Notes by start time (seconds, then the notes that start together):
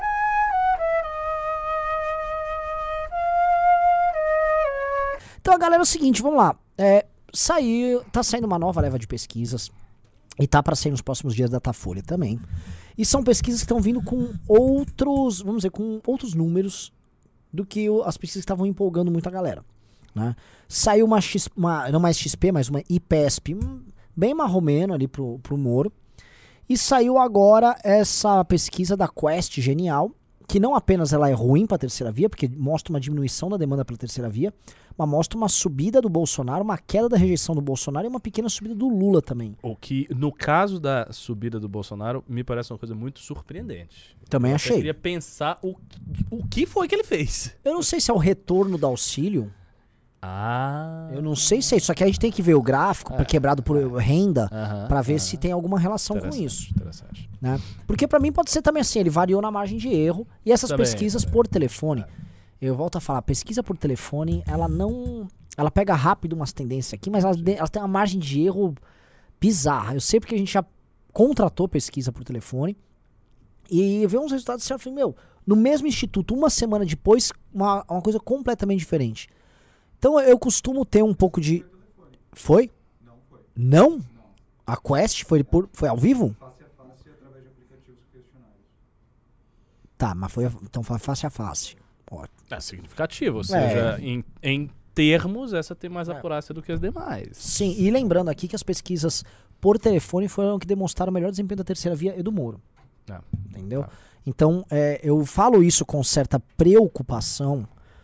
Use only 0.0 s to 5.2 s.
0.00 G#5
0.50 F#5
0.78 E5
1.02 D#5
3.10 F5
4.13 D#5
4.64 C#5